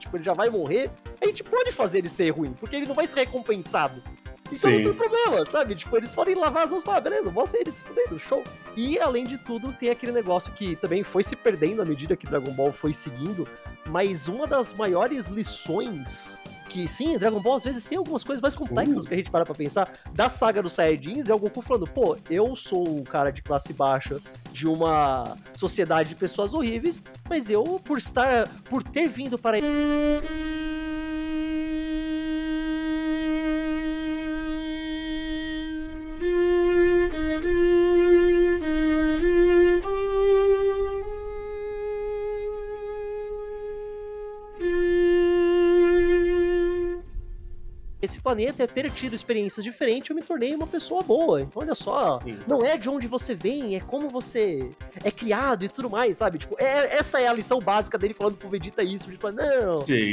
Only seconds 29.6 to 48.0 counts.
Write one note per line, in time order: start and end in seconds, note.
29.60 30.20 D4
30.23 36.20 D#4
36.20 37.10 F4
37.12 37.42 D#4
37.42 38.61 F4
38.61 39.20 D#4
39.20 39.80 F4
39.83 41.02 G4
41.02 44.60 G#4
44.60 47.00 F4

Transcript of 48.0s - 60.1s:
esse planeta e ter tido experiências diferentes, eu me tornei uma pessoa boa. Então, olha só, sim. não é de onde você vem, é como você é criado e tudo mais, sabe? Tipo, é, essa é a lição básica dele falando pro Vegeta isso, tipo, não, sim,